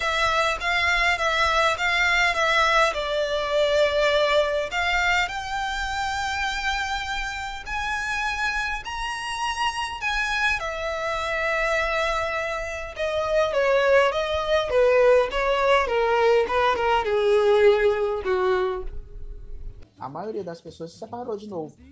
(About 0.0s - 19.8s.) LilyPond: \new Staff \with { instrumentName = "violin" } { \time 4/4 \tempo 4 = 102 e''4 f''4 e''4 f''4 | e''4 d''2. | f''4 g''2.~ | g''4 gis''2 ais''4~ |
ais''4 gis''4 e''2~ | e''2 dis''4 cis''4 | dis''4 b'4 cis''4 ais'4 | b'8 ais'8 gis'2 fis'4 | }